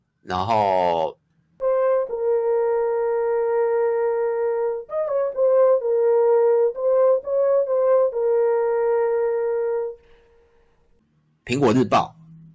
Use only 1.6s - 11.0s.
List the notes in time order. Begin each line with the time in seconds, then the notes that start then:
1.60 C5
2.09 A#4
4.89 D#5
5.08 C#5
5.34 C5
5.81 A#4
6.75 C5
7.23 C#5
7.66 C5
8.12 A#4